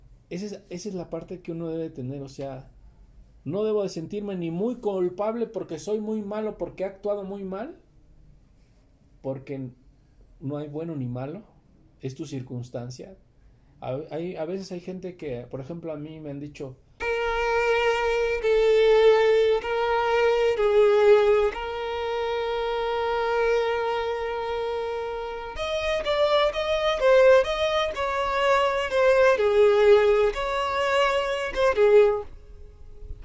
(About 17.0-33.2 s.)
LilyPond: \new Staff \with { instrumentName = "violin" } { \time 4/4 \tempo 4 = 126 ais'2. a'4~ | a'4. ais'2 gis'8~ | gis'4. ais'2~ ais'8~ | ais'1~ |
ais'2 dis''4 d''4 | dis''4 c''4 dis''4 cis''4~ | cis''4 c''4 gis'2 | cis''2~ cis''8 c''8 gis'4 | }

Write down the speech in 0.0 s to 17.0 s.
esa es, esa es la parte que uno debe tener. O sea, no debo de sentirme ni muy culpable porque soy muy malo, porque he actuado muy mal. Porque no hay bueno ni malo. Es tu circunstancia. A, hay- a veces hay gente que, por ejemplo, a mí me han dicho,